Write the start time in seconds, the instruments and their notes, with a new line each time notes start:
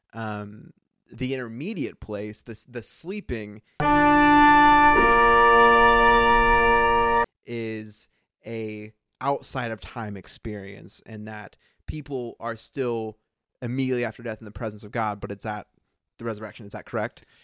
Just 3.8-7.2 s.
3.80 double bass D4, saxophone F4, oboe D5, flute A5
4.94 double bass A#3, flute A#5